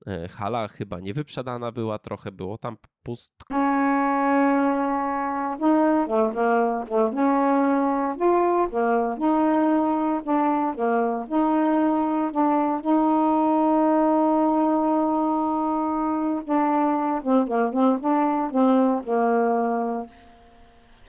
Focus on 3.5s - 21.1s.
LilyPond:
\new Staff \with { instrumentName = "saxophone" } { \time 4/4 \tempo 4 = 116 cis'1 | dis'4 a8 ais4 a8 cis'4~ | cis'4 f'4 ais4 dis'4~ | dis'4 d'4 ais4 dis'4~ |
dis'4 d'4 dis'2~ | dis'1~ | dis'4 d'4. c'8 ais8 c'8 | d'4 c'4 ais2 | }